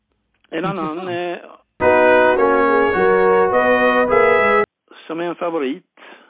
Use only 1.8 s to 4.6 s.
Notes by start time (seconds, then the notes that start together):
1.80 B3 D#4 F#4 B4
2.36 A#3 C#4 C#5
2.67 G#4
2.92 F#3 F#4 A#4
3.50 B3 B4 D#5
4.08 A#3 G#4 E5
4.39 G#3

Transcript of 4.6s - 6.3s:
som är en favorit